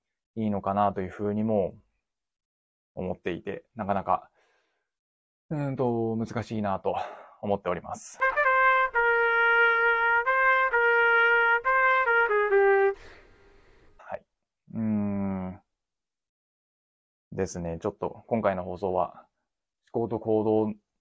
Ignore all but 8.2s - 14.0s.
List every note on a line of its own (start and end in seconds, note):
8.20 8.31 C5
8.35 8.44 D5
8.44 8.90 C5
8.94 10.25 A#4
10.25 10.70 C5
10.72 11.62 A#4
11.64 12.06 C5
12.06 12.28 A#4
12.29 12.50 G#4
12.50 12.96 G4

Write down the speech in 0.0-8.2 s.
いいのかなというふうにも思っていて、なかなか、うんと、難しいなと思っております。